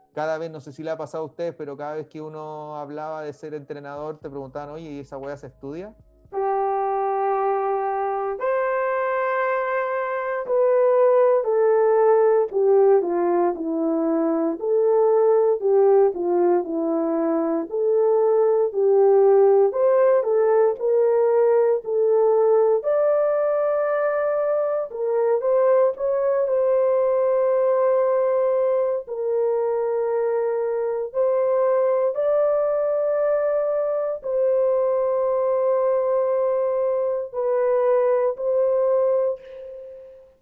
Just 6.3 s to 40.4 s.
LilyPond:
\new Staff \with { instrumentName = "horn" } { \time 4/4 \tempo 4 = 58 g'2 c''2 | b'4 a'4 g'8 f'8 e'4 | a'4 g'8 f'8 e'4 a'4 | g'4 c''8 a'8 ais'4 a'4 |
d''2 ais'8 c''8 cis''8 c''8~ | c''2 ais'2 | c''4 d''2 c''4~ | c''2 b'4 c''4 | }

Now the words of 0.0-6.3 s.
cada vez, no sé si le ha pasado a ustedes, pero cada vez que uno hablaba de ser entrenador, te preguntaban, oye, ¿y esa weá se estudia?